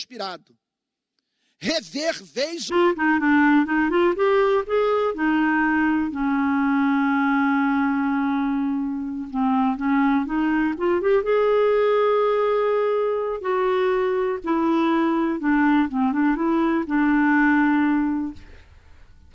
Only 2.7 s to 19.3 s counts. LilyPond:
\new Staff \with { instrumentName = "clarinet" } { \time 4/4 \tempo 4 = 123 f'8 dis'8 d'4 dis'8 f'8 g'4 | gis'4 dis'2 cis'4~ | cis'1~ | cis'4. c'4 cis'4 dis'8~ |
dis'8 f'8 g'8 gis'2~ gis'8~ | gis'2 fis'2 | e'2 d'4 c'8 d'8 | e'4 d'2. | }